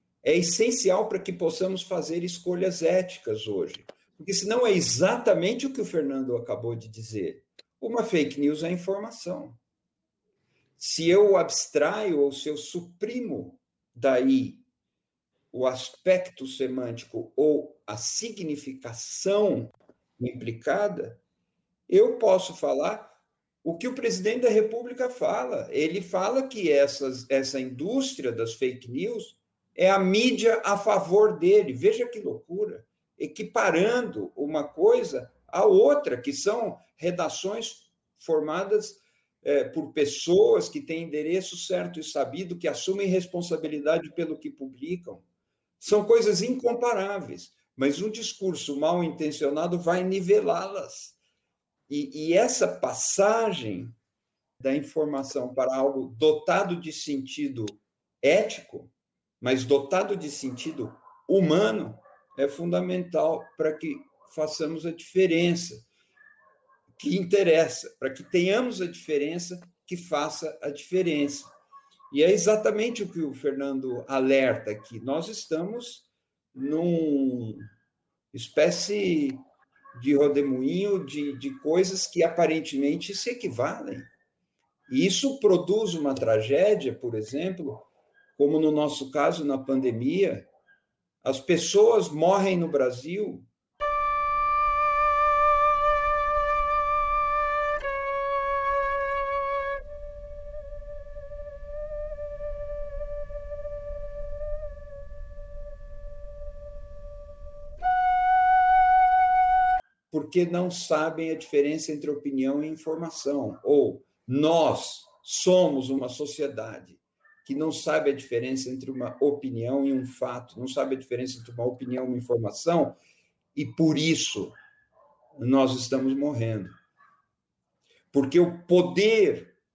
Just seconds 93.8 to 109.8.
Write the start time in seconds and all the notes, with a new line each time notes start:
93.80 D5
97.82 C#5
99.79 D5
107.81 F#5